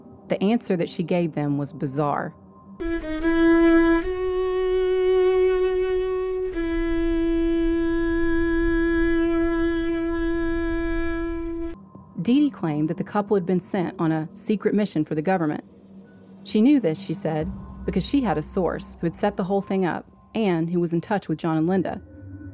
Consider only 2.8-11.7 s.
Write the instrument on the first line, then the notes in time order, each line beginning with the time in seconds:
viola
2.80 E4
3.02 D#4
3.21 E4
4.02 F#4
6.53 E4